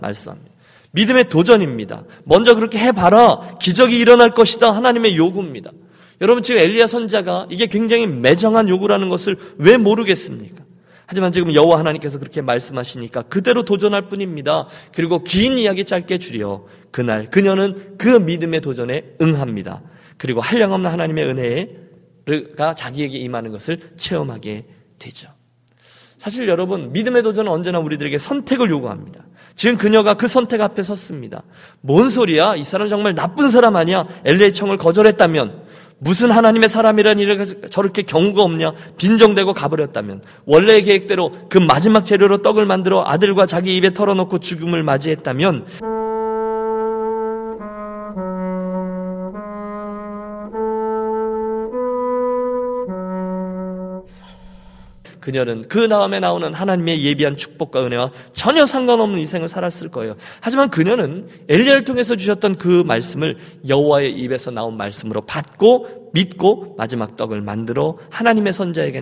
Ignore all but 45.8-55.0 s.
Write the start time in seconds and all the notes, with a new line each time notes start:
45.80 A3
47.58 G#3
48.14 F#3
49.31 G#3
50.51 A3
51.69 B3
52.85 F#3